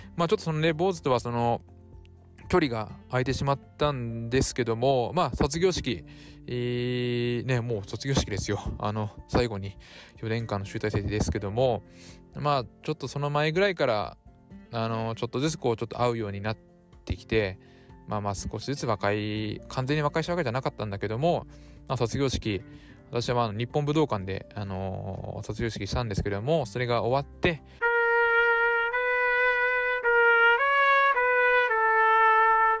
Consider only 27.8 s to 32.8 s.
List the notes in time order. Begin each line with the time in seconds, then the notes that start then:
27.81 A#4
28.92 B4
30.03 A#4
30.58 C#5
31.14 B4
31.69 A4